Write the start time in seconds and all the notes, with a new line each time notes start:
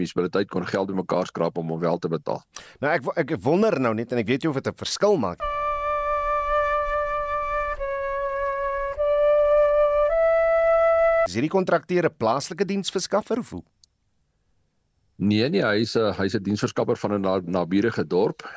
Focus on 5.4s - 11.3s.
5.40 D5
7.77 C#5
8.96 D5
10.09 E5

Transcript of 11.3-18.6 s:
Is hierdie kontrakteur 'n plaaslike diensverskaffer of hoe? Nee nee, hy's 'n hy's 'n diensverskaffer van 'n naburige dorp.